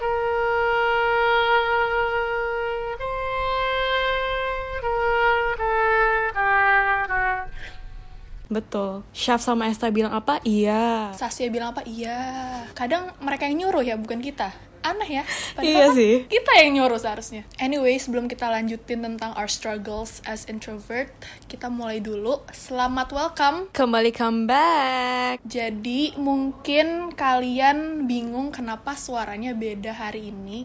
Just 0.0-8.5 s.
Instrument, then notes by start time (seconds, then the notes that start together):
oboe
0.00 A#4
2.99 C5
4.82 A#4
5.58 A4
6.34 G4
7.08 F#4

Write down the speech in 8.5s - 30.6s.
Betul. Syaf sama Esta bilang apa? Iya. Sasya bilang apa? Iya. Kadang mereka yang nyuruh ya, bukan kita. Aneh ya. Iya kan sih. Kita yang nyuruh seharusnya. Anyway, sebelum kita lanjutin tentang our struggles as introvert, kita mulai dulu. Selamat welcome. Kembali come back. Jadi mungkin kalian bingung kenapa suaranya beda hari ini.